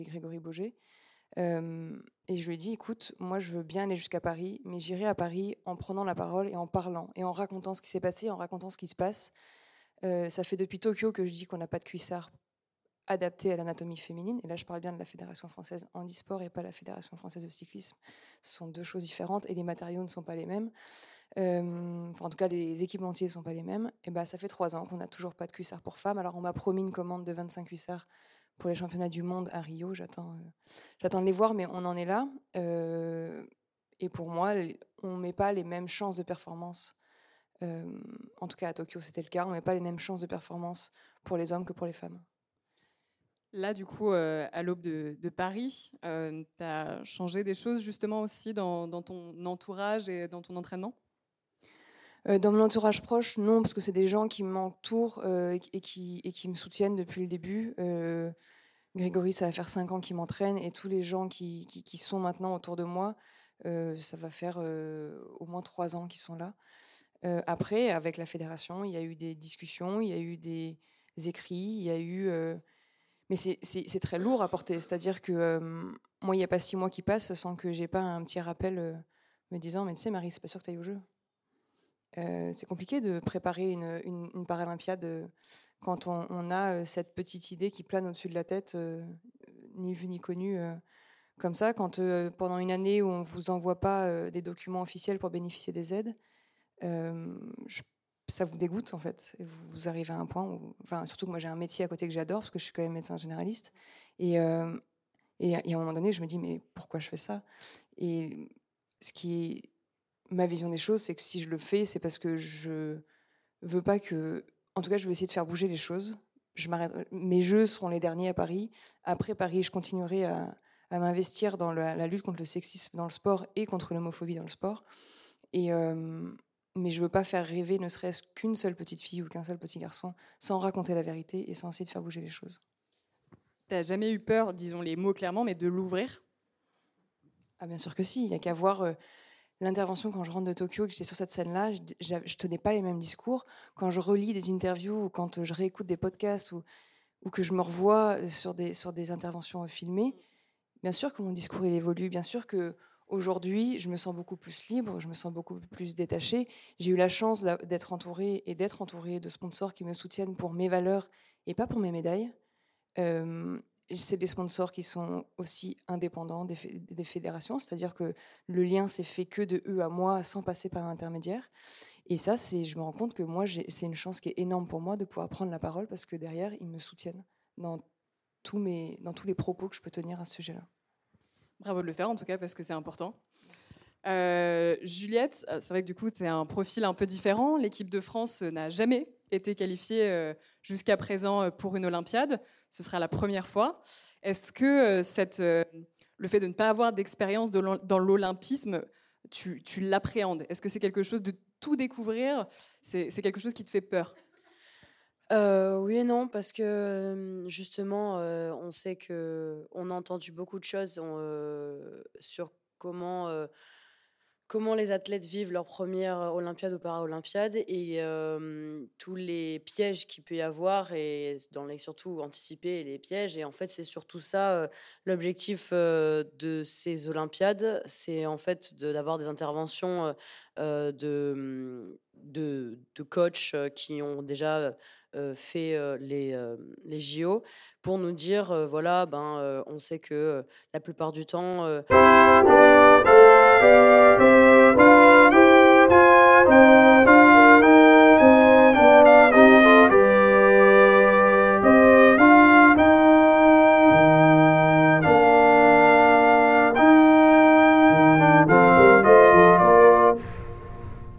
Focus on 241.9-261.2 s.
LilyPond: <<
  \new Staff \with { instrumentName = "trumpet" } { \time 4/4 \tempo 4 = 105 c''4 d''4 f''2 | e''4 f''4 g''4 gis''4 | g''4 f''4 g''4 gis''4 | g''8 f''8 dis''4 d''2~ |
d''4 dis''4 f''4 g''4~ | g''2. f''4~ | f''2 g''2~ | g''4 f''4 dis''4 d''4 | }
  \new Staff \with { instrumentName = "horn" } { \time 4/4 g'2 c''4 d''4 | c''4 b'4 c''2~ | c''4. ais'4. c''4 | d''4 g'8 a'8 b'2~ |
b'4 c''4 ais'2~ | ais'1~ | ais'1~ | ais'4 a'8 ais'8 c''8 a'8 ais'4 | }
  \new Staff \with { instrumentName = "trombone" } { \time 4/4 e'4 d'4 a'4 g'4~ | g'4 f'4 g'4 f'4 | dis'4 f'4 dis'2 | d'4 dis'8 f'8 g'2~ |
g'2 f'4 dis'4~ | dis'2. d'4~ | d'2 dis'2~ | dis'8 d'8 c'4 f'2 | }
  \new Staff \with { instrumentName = "tuba" } { \time 4/4 c'4 b4 a4 b4 | c'4 d'4 e'4 f'4 | c'4 d'4 dis'4 c'4 | b4 c'4 g2~ |
g4 c'4 d'4 dis'4~ | dis'4 dis2 ais4~ | ais2 dis'2 | dis4 f8 g8 a8 f8 ais4 | }
>>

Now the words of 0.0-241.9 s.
Grégory Boger, et je lui ai dit, écoute, moi je veux bien aller jusqu'à Paris, mais j'irai à Paris en prenant la parole et en parlant et en racontant ce qui s'est passé, en racontant ce qui se passe. Euh, ça fait depuis Tokyo que je dis qu'on n'a pas de cuissard adapté à l'anatomie féminine. Et là, je parle bien de la Fédération française handisport et pas la Fédération française de cyclisme. Ce sont deux choses différentes et les matériaux ne sont pas les mêmes. enfin, en tout cas, les équipementiers ne sont pas les mêmes. Et ben, ça fait trois ans qu'on n'a toujours pas de cuissard pour femmes. Alors, on m'a promis une commande de 25 cuissards pour les championnats du monde à Rio. J'attends, euh, de les voir, mais on en est là. Euh, et pour moi, on ne met pas les mêmes chances de performance. Euh, en tout cas, à Tokyo, c'était le cas. On ne met pas les mêmes chances de performance pour les hommes que pour les femmes. Là, du coup, à l'aube de, Paris, tu as changé des choses justement aussi dans, ton entourage et dans ton entraînement? Euh, dans mon entourage proche, non, parce que c'est des gens qui m'entourent euh, et, qui, me soutiennent depuis le début. Euh, Grégory, ça va faire cinq ans qu'il m'entraîne et tous les gens qui, sont maintenant autour de moi, ça va faire au moins trois ans qu'ils sont là. après, avec la fédération, il y a eu des discussions, il y a eu des écrits, il y a eu... mais c'est très lourd à porter. C'est-à-dire que moi, il n'y a pas six mois qui passent sans que j'ai pas un petit rappel me disant, mais tu sais, Marie, c'est pas sûr que tu ailles au jeu. Euh, c'est compliqué de préparer une, paralympiade euh, quand on, a euh, cette petite idée qui plane au-dessus de la tête, ni vu ni connu, comme ça. Quand pendant une année où on ne vous envoie pas des documents officiels pour bénéficier des aides, ça vous dégoûte en fait. vous, arrivez à un point où, enfin, surtout que moi j'ai un métier à côté que j'adore parce que je suis quand même médecin généraliste. Et, et, et, à un moment donné, je me dis mais pourquoi je fais ça? Et ce qui est ma vision des choses, c'est que si je le fais, c'est parce que je veux pas que. En tout cas, je veux essayer de faire bouger les choses. Je Mes jeux seront les derniers à Paris. Après Paris, je continuerai à, m'investir dans la, lutte contre le sexisme dans le sport et contre l'homophobie dans le sport. Et euh, mais je veux pas faire rêver ne serait-ce qu'une seule petite fille ou qu'un seul petit garçon sans raconter la vérité et sans essayer de faire bouger les choses. T'as jamais eu peur, disons les mots clairement, mais de l'ouvrir? Ah bien sûr que si. Il y a qu'à voir. Euh, l'intervention quand je rentre de Tokyo, que j'étais sur cette scène-là, je, je, tenais pas les mêmes discours. Quand je relis des interviews ou quand je réécoute des podcasts ou, ou que je me revois sur des, sur des interventions filmées, bien sûr que mon discours il évolue, bien sûr que Aujourd'hui, je me sens beaucoup plus libre, je me sens beaucoup plus détachée. J'ai eu la chance d'être entourée et d'être entourée de sponsors qui me soutiennent pour mes valeurs et pas pour mes médailles. Euh, c'est des sponsors qui sont aussi indépendants des, fédérations, c'est-à-dire que le lien s'est fait que de eux à moi sans passer par un intermédiaire. Et ça, je me rends compte que moi, c'est une chance qui est énorme pour moi de pouvoir prendre la parole parce que derrière, ils me soutiennent dans tous, mes, dans tous les propos que je peux tenir à ce sujet-là. Bravo de le faire en tout cas parce que c'est important. Euh, Juliette, euh, c'est vrai que du coup, tu un profil un peu différent. L'équipe de France n'a jamais été qualifiée euh, jusqu'à présent pour une Olympiade. Ce sera la première fois. Est-ce que le fait de ne pas avoir d'expérience dans l'olympisme, tu, tu l'appréhendes? Est-ce que c'est quelque chose de tout découvrir? C'est quelque chose qui te fait peur? Oui et non parce que justement on sait que on a entendu beaucoup de choses sur comment comment les athlètes vivent leur première Olympiade ou para-Olympiade et euh, tous les pièges qu'il peut y avoir et dans les, surtout anticiper les pièges. Et en fait, c'est surtout ça euh, l'objectif euh, de ces Olympiades, c'est en fait d'avoir des interventions de, de, de coachs qui ont déjà fait les, les JO pour nous dire voilà, ben, on sait que la plupart du temps,